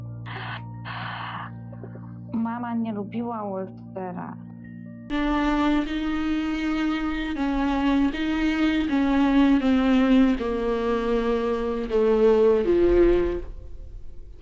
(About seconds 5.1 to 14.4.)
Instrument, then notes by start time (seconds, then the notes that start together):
viola
5.10 D4
5.86 D#4
7.35 C#4
8.13 D#4
8.89 C#4
9.60 C4
10.39 A#3
11.89 A3
12.65 F3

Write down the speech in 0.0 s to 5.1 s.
Mama nie lubiła Waltera.